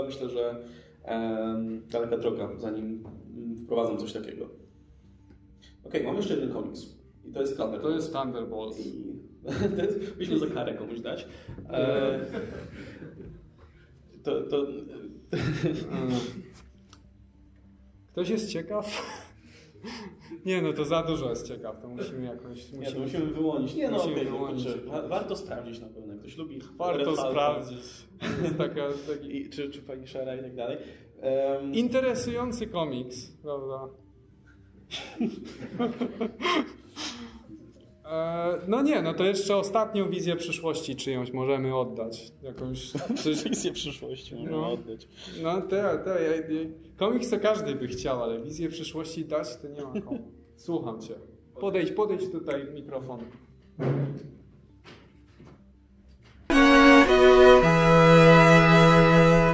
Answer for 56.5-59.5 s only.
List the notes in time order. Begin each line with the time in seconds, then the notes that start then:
56.50 A#3 C#4 C#5 F#5
57.05 B3 F#4 B4 D#5
57.61 E3 G#4 E5